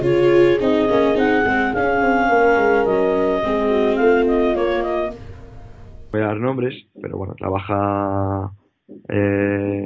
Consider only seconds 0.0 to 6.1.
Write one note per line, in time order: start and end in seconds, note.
0.00 0.57 C#3
0.00 0.58 F4
0.00 2.29 G#4
0.00 0.59 C#5
0.60 0.88 C4
0.60 0.88 D#4
0.60 1.18 D#5
0.89 1.15 A#3
0.89 1.14 C#4
1.14 1.43 C4
1.14 1.43 D#4
1.14 1.73 F#5
1.44 1.73 G#3
1.44 1.74 C4
1.73 2.01 C#4
1.73 3.42 C#4
1.73 2.85 F5
2.01 2.29 C4
2.29 2.57 A#3
2.29 3.42 A#4
2.57 2.85 G#3
2.85 3.42 F#3
2.85 3.95 D#5
3.42 3.98 G#3
3.42 4.55 C4
3.42 3.69 G#4
3.69 3.97 F#4
3.95 4.55 A3
3.95 5.12 F4
3.95 4.23 F5
4.27 4.55 D#5
4.55 5.11 A#3
4.55 5.13 A#3
4.55 4.82 C#5
4.82 5.10 D#5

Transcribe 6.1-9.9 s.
voy a dar nombres, pero bueno, trabaja eh,